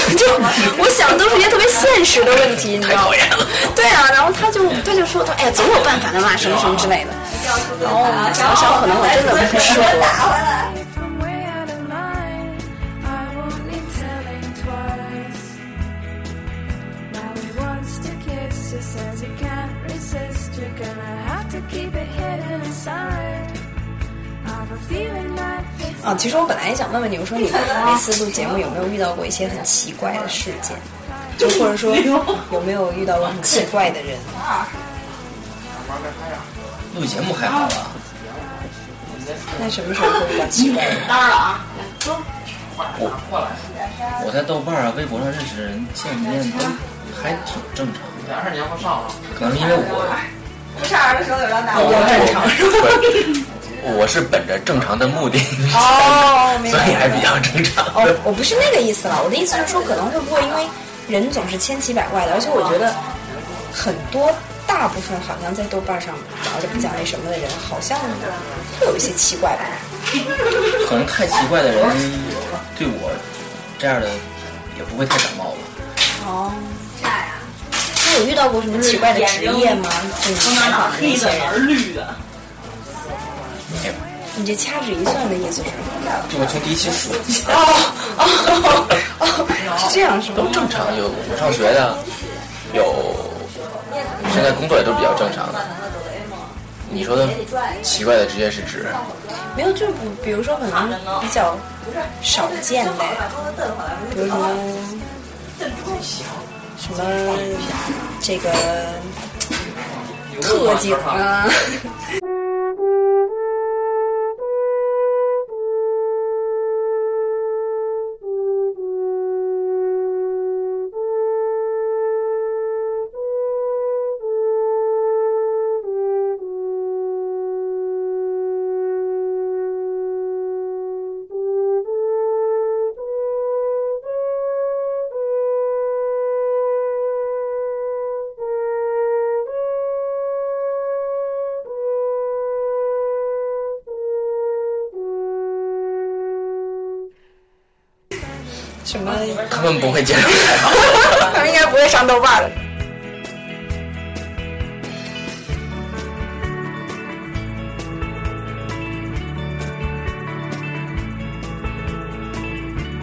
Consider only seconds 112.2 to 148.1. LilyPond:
\new Staff \with { instrumentName = "horn" } { \time 4/4 \tempo 4 = 55 fis'8 g'8 a'4 b'4 a'4~ | a'4. g'8 fis'2 | a'2 b'4 a'4~ | a'8 g'8 fis'2.~ |
fis'4. g'8 a'4 b'4 | cis''4 b'2. | ais'4 cis''2 b'4~ | b'4 ais'4 fis'2 | }